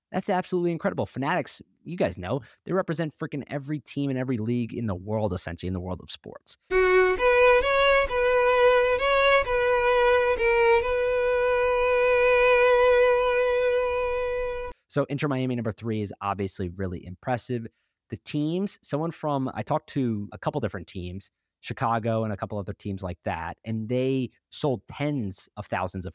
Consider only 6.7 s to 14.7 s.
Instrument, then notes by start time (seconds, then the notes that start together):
violin
6.70 F#4
7.18 B4
7.61 C#5
8.09 B4
8.98 C#5
9.45 B4
10.37 A#4
10.81 B4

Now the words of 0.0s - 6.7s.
That's absolutely incredible. Fanatics, you guys know, they represent freaking every team in every league in the world, essentially, in the world of sports.